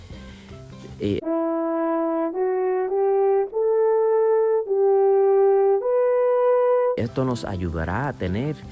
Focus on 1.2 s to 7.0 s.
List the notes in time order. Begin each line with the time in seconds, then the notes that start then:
1.22 E4
2.33 F#4
2.88 G4
3.52 A4
4.66 G4
5.81 B4